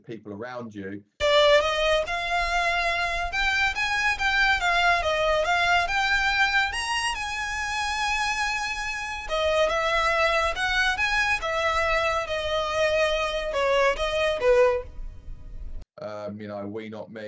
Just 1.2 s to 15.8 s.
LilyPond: \new Staff \with { instrumentName = "violin" } { \time 4/4 \tempo 4 = 141 d''4 dis''4 f''2~ | f''4 g''4 gis''4 g''4 | f''4 dis''4 f''4 g''4~ | g''4 ais''4 gis''2~ |
gis''2. dis''4 | e''2 fis''4 gis''4 | e''2 dis''2~ | dis''4 cis''4 dis''4 b'4 | }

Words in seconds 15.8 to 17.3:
Um, you know, we not me.